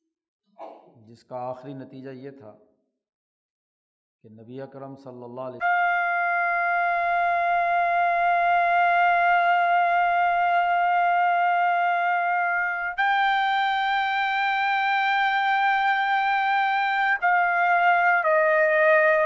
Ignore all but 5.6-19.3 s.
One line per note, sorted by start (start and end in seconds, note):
5.60 12.97 F5
12.97 17.18 G5
17.21 18.23 F5
18.23 19.26 D#5